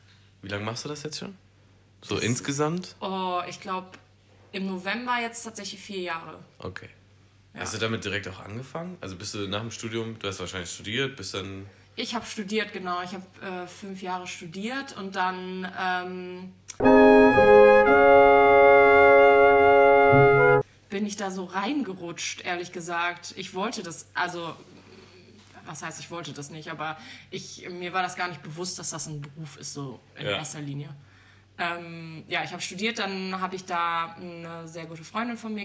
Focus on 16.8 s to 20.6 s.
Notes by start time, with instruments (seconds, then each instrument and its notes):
16.80 tuba C4, trombone D#4, horn G#4, trumpet G#5
17.33 tuba G#3, trombone G#4, horn C5
17.85 tuba C#4, horn C#5, trumpet F5
20.12 tuba C#3
20.36 horn B4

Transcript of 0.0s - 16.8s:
wie lange machst du das jetzt schon? So insgesamt? Oh, ich glaube, im November jetzt tatsächlich vier Jahre. Okay. Hast du damit direkt auch angefangen? Also bist du nach dem Studium, du hast wahrscheinlich studiert, bist dann. Ich habe studiert, genau. Ich habe äh, fünf Jahre studiert und dann ähm,